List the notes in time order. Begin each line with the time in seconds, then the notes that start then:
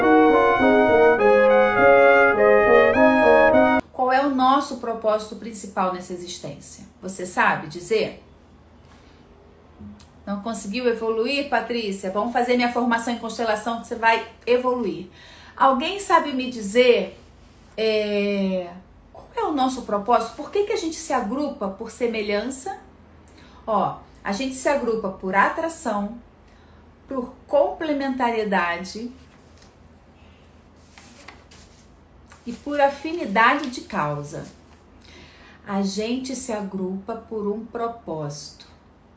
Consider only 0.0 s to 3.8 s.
0.00 D#4 F#4 A#4 F#5
0.28 C#4 F4
0.59 C4 D#4 G#4
0.87 A#3 A#4
1.18 G#3 G#4 C5 G#5
1.49 F#5
1.72 C#4 C#5 F5
2.33 G#3 C5 D#5
2.65 A#3 C#5
2.93 C4 D#4 D#5 G#5
3.22 A#3 C#5
3.52 C4 D#5 F#5